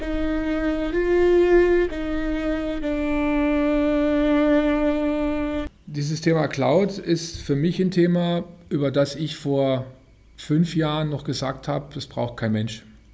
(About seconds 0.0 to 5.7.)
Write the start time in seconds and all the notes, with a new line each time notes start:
0.00 D#4
0.93 F4
1.90 D#4
2.81 D4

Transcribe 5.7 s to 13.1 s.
dieses Thema Cloud ist für mich ein Thema, über das ich vor fünf Jahren noch gesagt habe, das braucht kein Mensch.